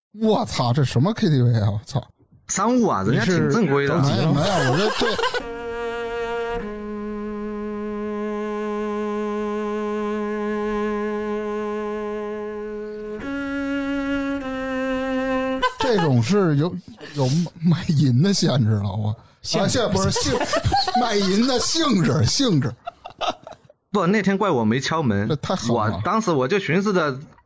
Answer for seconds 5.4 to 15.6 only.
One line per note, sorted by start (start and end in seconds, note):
5.40 6.60 A#3
6.60 13.20 G#3
13.22 14.41 C#4
14.41 15.61 C4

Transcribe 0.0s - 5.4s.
我操，这什么 KTV 啊！我操，商务啊，人家挺正规的。没有没有，我觉得这